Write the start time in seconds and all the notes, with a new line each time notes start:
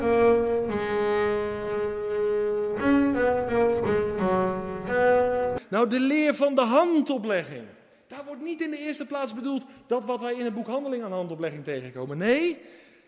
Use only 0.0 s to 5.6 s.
0.00 A#3
0.68 G#3
2.79 C#4
3.14 B3
3.48 A#3
3.85 G#3
4.19 F#3
4.87 B3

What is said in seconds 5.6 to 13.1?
Nou, de leer van de handoplegging. Daar wordt niet in de eerste plaats bedoeld dat wat wij in het boek Handeling aan handoplegging tegenkomen. Nee,